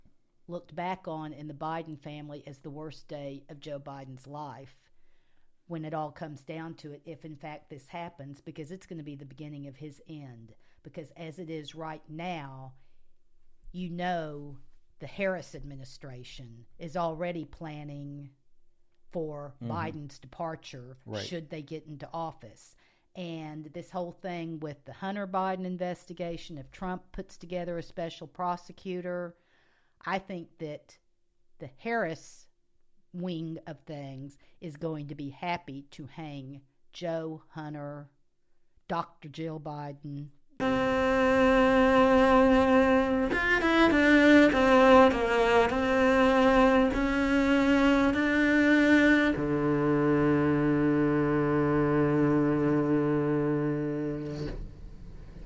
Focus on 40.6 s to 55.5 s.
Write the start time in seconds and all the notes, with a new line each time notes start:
40.60 C4
43.32 F4
43.61 E4
43.90 D4
44.52 C4
45.11 A#3
45.69 C4
46.94 C#4
48.13 D4
49.36 D3